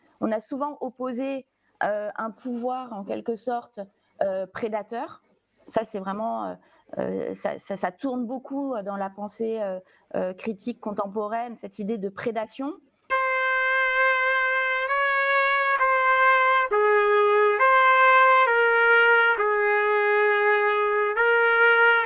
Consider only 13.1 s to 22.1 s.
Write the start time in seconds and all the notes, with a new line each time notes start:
13.10 C5
14.87 C#5
15.79 C5
16.71 G#4
17.59 C5
18.46 A#4
19.38 G#4
21.16 A#4